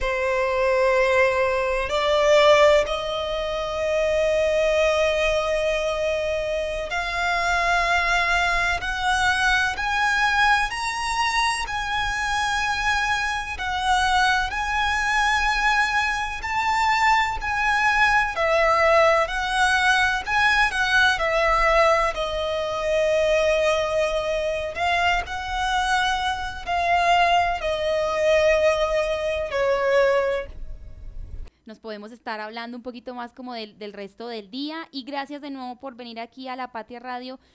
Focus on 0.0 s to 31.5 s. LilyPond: \new Staff \with { instrumentName = "violin" } { \time 4/4 \tempo 4 = 63 c''2 d''4 dis''4~ | dis''2.~ dis''16 f''8.~ | f''4~ f''16 fis''4 gis''4 ais''8.~ | ais''16 gis''2 fis''4 gis''8.~ |
gis''4~ gis''16 a''4 gis''4 e''8.~ | e''16 fis''4 gis''8 fis''8 e''4 dis''8.~ | dis''2 f''8 fis''4. | f''4 dis''2 cis''4 | }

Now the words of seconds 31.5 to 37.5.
nos podemos estar hablando un poquito más como del, del, resto del día. Y gracias de nuevo por venir aquí a La Patria Radio.